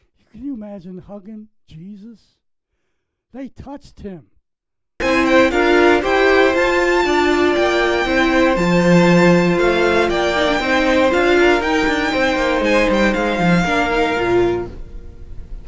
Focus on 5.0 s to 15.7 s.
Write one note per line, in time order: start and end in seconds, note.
5.00 5.52 C4
5.00 5.51 E4
5.00 5.51 C5
5.00 5.25 G#5
5.25 5.50 G5
5.50 6.03 D4
5.50 6.01 F4
5.50 6.01 A#4
5.50 6.01 F5
6.01 6.55 E4
6.01 6.52 G4
6.01 7.03 C5
6.01 6.54 G5
6.53 8.06 F4
6.53 7.04 F4
6.53 7.55 A5
7.04 7.55 D4
7.04 8.07 D5
7.55 8.05 A#3
7.55 8.56 G5
8.05 8.56 C4
8.05 8.56 E4
8.05 10.09 C5
8.56 9.58 F3
8.56 10.36 F4
8.56 9.57 A5
9.58 10.09 A3
9.58 10.09 F5
10.09 10.59 A#3
10.09 10.60 D5
10.09 11.11 G5
10.36 10.48 D#4
10.48 10.60 D4
10.59 11.10 C4
10.59 11.10 D#4
10.59 11.37 C5
11.10 11.61 D4
11.10 11.61 F4
11.10 11.61 F5
11.39 12.11 A#4
11.61 11.86 D#4
11.61 13.65 D#4
11.61 12.63 G5
11.87 12.12 D4
12.11 12.36 C4
12.11 13.63 C5
12.36 12.60 A#3
12.60 12.86 G#3
12.60 12.89 G#5
12.89 13.14 G3
12.89 13.14 G5
13.14 13.38 G#3
13.14 14.66 F5
13.38 13.64 F3
13.63 14.16 A#3
13.63 13.90 D4
13.63 14.65 A#4
13.90 14.16 D#4
14.16 14.67 A#2
14.16 14.67 F4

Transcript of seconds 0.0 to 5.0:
Can you imagine hugging Jesus? They touched him.